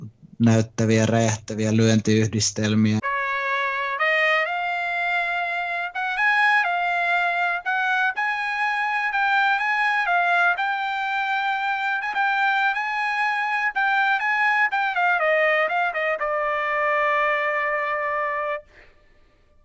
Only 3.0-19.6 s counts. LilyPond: \new Staff \with { instrumentName = "trumpet" } { \time 4/4 \tempo 4 = 123 cis''2 dis''4 f''4~ | f''2 fis''8 gis''4 f''8~ | f''4. fis''4 gis''4.~ | gis''8 g''4 gis''4 f''4 g''8~ |
g''2~ g''8 gis''16 g''4~ g''16 | gis''2 g''4 gis''4 | g''8 f''8 dis''4 f''8 dis''8 d''4~ | d''1 | }